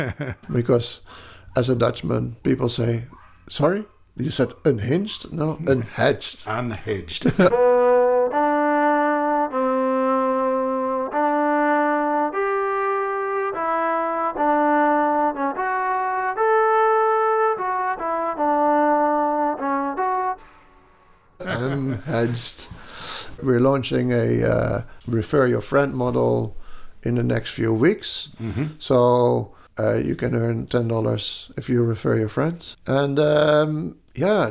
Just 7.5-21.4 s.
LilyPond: \new Staff \with { instrumentName = "trombone" } { \time 4/4 \tempo 4 = 149 b2 d'2~ | d'4 c'2.~ | c'4 d'2. | g'2. e'4~ |
e'4 d'2~ d'8 cis'8 | fis'2 a'2~ | a'4 fis'4 e'4 d'4~ | d'2 cis'4 fis'4 | }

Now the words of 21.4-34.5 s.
unhedged. We're launching a uh, refer your friend model in the next few weeks. So uh, you can earn ten dollars if you refer your friends, and um, yeah,